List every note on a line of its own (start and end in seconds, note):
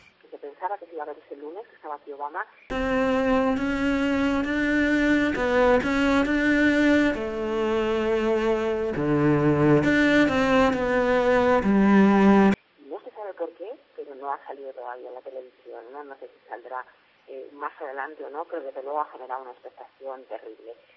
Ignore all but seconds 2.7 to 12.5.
2.70 3.57 C4
3.57 4.44 C#4
4.44 5.33 D4
5.35 5.80 B3
5.83 6.25 C#4
6.25 7.14 D4
7.14 8.93 A3
8.96 9.83 D3
9.83 10.28 D4
10.28 10.73 C4
10.73 11.62 B3
11.63 12.52 G3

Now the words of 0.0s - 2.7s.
que se pensaba que se iba a ver ese lunes, que estaba aquí Obama,